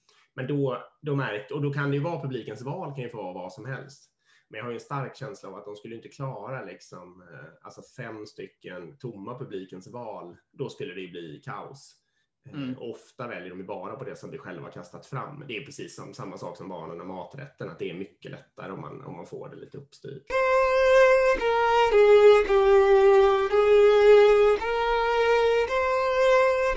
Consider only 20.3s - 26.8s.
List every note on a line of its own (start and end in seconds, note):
20.30 21.37 C5
21.39 21.91 A#4
21.91 22.45 G#4
22.47 23.50 G4
23.50 24.57 G#4
24.60 25.67 A#4
25.68 26.75 C5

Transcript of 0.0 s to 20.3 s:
Men då, då märkt, och då kan det ju vara publikens val kan ju få vara vad som helst. Men jag har ju en stark känsla av att de skulle inte klara liksom, eh, alltså fem stycken tomma publikens val. Då skulle det ju bli kaos. Eh, Mm. Ofta väljer de bara på det som de själva har kastat fram. Det är precis som, samma sak som barnen och maträtten, att det är mycket lättare om man, om man får det lite uppstyrt.